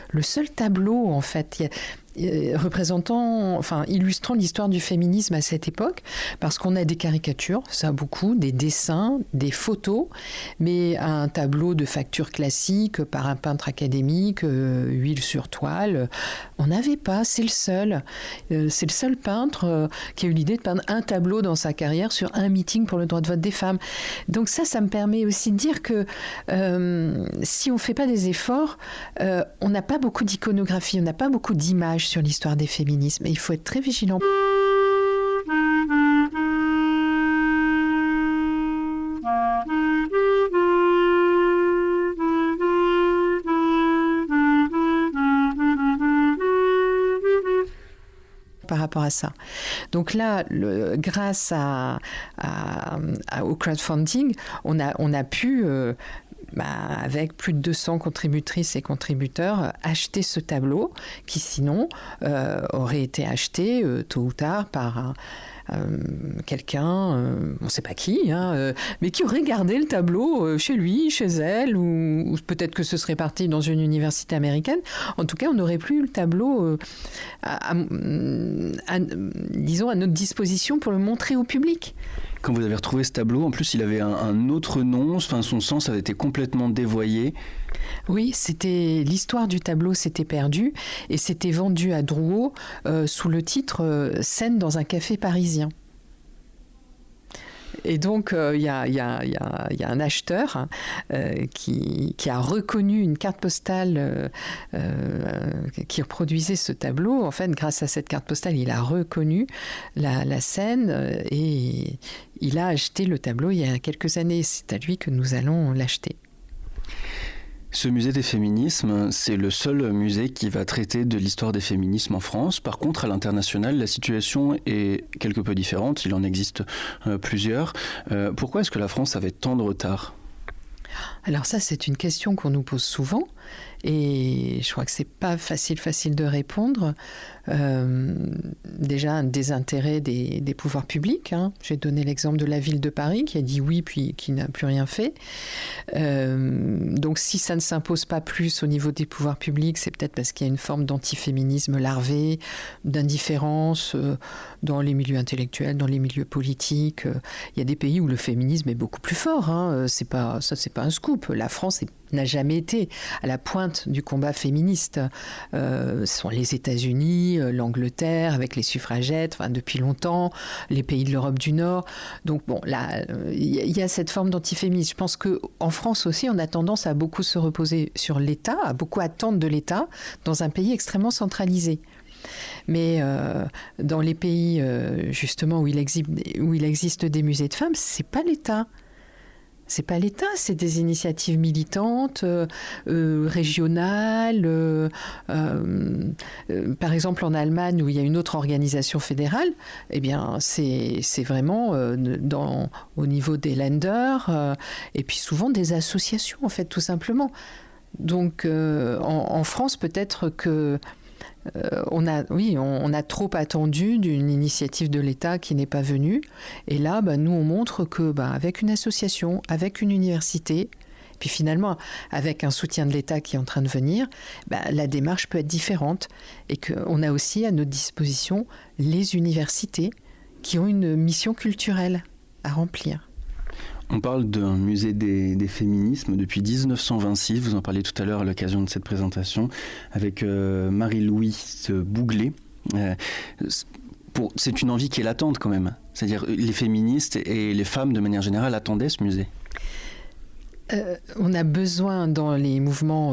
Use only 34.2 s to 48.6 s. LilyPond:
\new Staff \with { instrumentName = "clarinet" } { \time 4/4 \tempo 4 = 143 g'2. dis'4 | d'4 dis'2.~ | dis'1 | ais4 dis'4 g'4 f'4~ |
f'2. e'4 | f'2 e'2 | d'4 e'4 cis'4 d'8 cis'8 | d'4 fis'2 g'8 fis'8 | }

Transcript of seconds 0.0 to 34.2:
seul tableau, en fait. Représentant, enfin illustrant l'histoire du féminisme à cette époque, parce qu'on a des caricatures, ça beaucoup, des dessins, des photos, mais un tableau de facture classique par un peintre académique, euh, huile sur toile, on n'avait pas, c'est le seul. Euh, c'est le seul peintre euh, qui a eu l'idée de peindre un tableau dans sa carrière sur un meeting pour le droit de vote des femmes. Donc ça, ça me permet aussi de dire que euh, si on ne fait pas des efforts, on n'a pas beaucoup d'iconographie, on n'a pas beaucoup d'images sur l'histoire des féminismes. Il faut être très vigilant